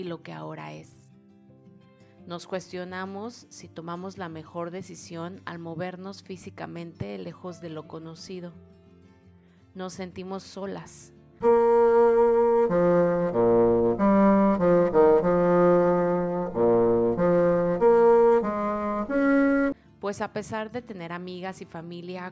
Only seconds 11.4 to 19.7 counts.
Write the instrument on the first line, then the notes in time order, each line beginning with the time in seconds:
bassoon
11.41 A#3
12.68 F3
13.31 A#2
13.97 G3
14.58 F3
14.92 D#3
15.21 F3
16.53 A#2
17.16 F3
17.79 A#3
18.41 G#3
19.08 C#4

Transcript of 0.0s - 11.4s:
lo que ahora es. Nos cuestionamos si tomamos la mejor decisión al movernos físicamente lejos de lo conocido. Nos sentimos solas,